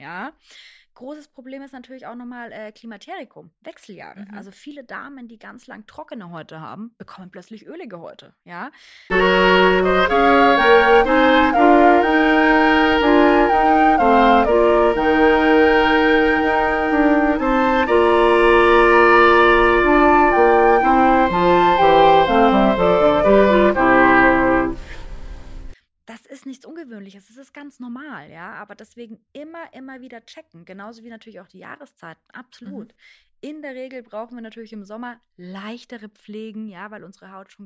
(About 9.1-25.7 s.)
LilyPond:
<<
  \new Staff \with { instrumentName = "flute" } { \time 4/4 \tempo 4 = 123 cis''4. dis''8 f''4 g''4 | gis''4 f''4 g''2 | gis''4 g''4 f''4 d''4 | g''1~ |
g''4 a''4 ais''2~ | ais''2 a''4 g''4~ | g''4 a''4 g''4 f''8 e''8 | d''2 c''2 | }
  \new Staff \with { instrumentName = "oboe" } { \time 4/4 ais'4. c''8 cis''2 | c''4 ais'2.~ | ais'2 c''4 ais'4~ | ais'1~ |
ais'4 c''4 d''2~ | d''1 | c''1~ | c''4 b'4 g'2 | }
  \new Staff \with { instrumentName = "clarinet" } { \time 4/4 fis'2 gis'4 ais'4 | dis'4 f'4 dis'2 | f'4 dis'4 c'4 f'4 | dis'1~ |
dis'2 f'2~ | f'1 | e'4 f'4 g'4 c'4 | a'4 g'8 f'8 e'2 | }
  \new Staff \with { instrumentName = "bassoon" } { \time 4/4 fis2 cis'4 ais4 | c'4 d'4 dis'2 | d'4 dis'4 a4 ais4 | dis2. dis'4 |
d'4 c'4 ais2~ | ais2 d'4 ais4 | c'4 f4 e4 a8 g8 | f8 d8 g4 c2 | }
>>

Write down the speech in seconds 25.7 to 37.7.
Das ist nichts Ungewöhnliches, das ist ganz normal, ja. Aber deswegen immer, immer wieder checken. Genauso wie natürlich auch die Jahreszeiten, absolut. In der Regel brauchen wir natürlich im Sommer leichtere Pflegen, ja, weil unsere Haut schon